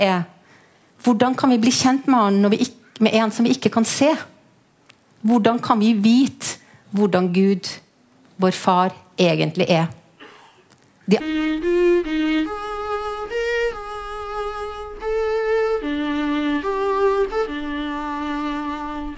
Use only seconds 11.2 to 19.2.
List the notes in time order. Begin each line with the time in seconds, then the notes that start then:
11.20 D#4
11.62 F4
12.04 D#4
12.45 G#4
13.30 A#4
13.72 G#4
15.01 A4
15.82 D4
16.62 G4
17.31 A4
17.47 D4